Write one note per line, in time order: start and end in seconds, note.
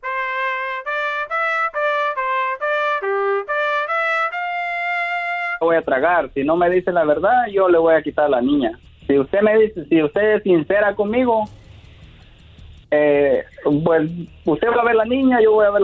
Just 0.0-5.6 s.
0.02 0.85 C5
0.85 1.28 D5
1.29 1.72 E5
1.74 2.16 D5
2.16 2.59 C5
2.60 3.02 D5
3.02 3.45 G4
3.47 3.87 D5
3.87 4.30 E5
4.31 5.61 F5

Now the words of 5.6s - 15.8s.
voy a tragar. Si no me dice la verdad, yo le voy a quitar a la niña. Si usted me dice, si usted es sincera conmigo, eh, pues usted va a ver la niña, yo voy a ver